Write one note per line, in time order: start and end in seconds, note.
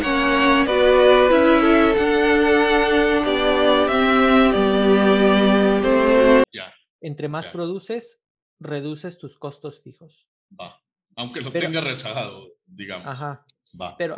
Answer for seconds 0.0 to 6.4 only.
0.00 0.66 A#3
0.00 0.68 C#4
0.00 0.66 C#5
0.00 0.65 F#5
0.65 1.30 B3
0.65 1.29 F#4
0.65 1.60 B4
0.65 1.30 D5
1.29 1.95 C#4
1.29 1.93 E4
1.29 1.95 E5
1.60 3.22 A4
1.95 3.25 D4
1.95 3.89 D4
1.95 3.24 F#5
3.24 3.87 B3
3.24 6.14 G4
3.24 3.87 D5
3.87 4.52 C4
3.87 4.53 C4
3.87 4.51 E5
4.51 5.82 G3
4.51 5.82 B3
4.51 5.80 D5
5.82 6.44 A3
5.82 6.44 C4
5.82 6.44 C5
6.16 6.44 F#4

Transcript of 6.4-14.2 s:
Ya. Entre más produces, reduces tus costos fijos. Va. Aunque lo tenga rezagado, digamos. Ajá. Pero